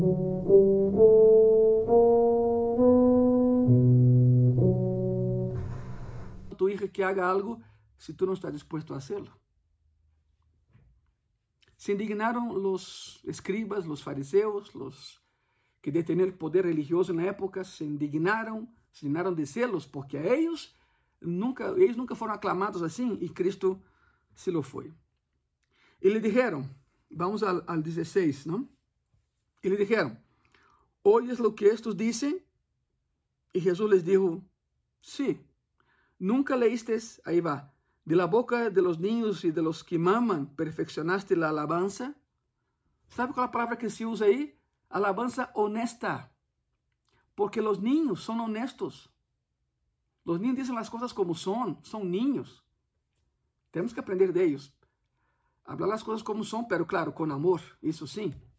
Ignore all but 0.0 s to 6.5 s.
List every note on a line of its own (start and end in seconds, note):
0.00 0.45 F#3
0.47 0.93 G3
0.95 1.86 A3
1.87 2.76 A#3
2.76 3.67 B3
3.67 4.57 B2
4.61 5.52 F#3